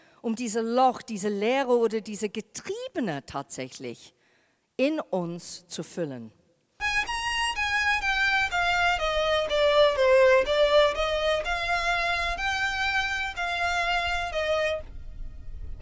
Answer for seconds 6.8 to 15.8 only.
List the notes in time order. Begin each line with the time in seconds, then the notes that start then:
6.80 G#5
7.07 A#5
7.55 G#5
8.01 G5
8.51 F5
8.98 D#5
9.49 D5
9.96 C5
10.46 D5
10.95 D#5
11.45 F5
12.37 G5
13.36 F5
14.32 D#5